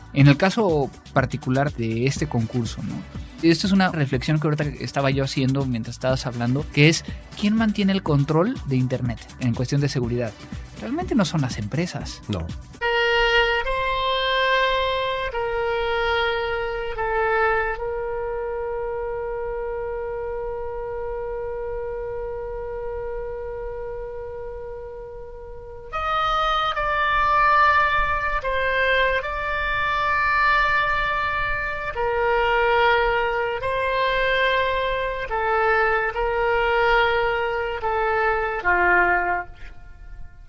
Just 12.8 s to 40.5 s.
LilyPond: \new Staff \with { instrumentName = "oboe" } { \time 4/4 \tempo 4 = 72 ais'4 c''2 ais'4~ | ais'4 a'4 ais'2~ | ais'1~ | ais'2.~ ais'8. dis''16~ |
dis''8. d''2 c''4 d''16~ | d''2. ais'4~ | ais'4 c''2 a'4 | ais'2 a'4 f'4 | }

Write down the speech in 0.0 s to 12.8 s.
En el caso particular de este concurso, ¿no? Esto es una reflexión que ahorita estaba yo haciendo mientras estabas hablando, que es quién mantiene el control de Internet en cuestión de seguridad. Realmente no son las empresas, No.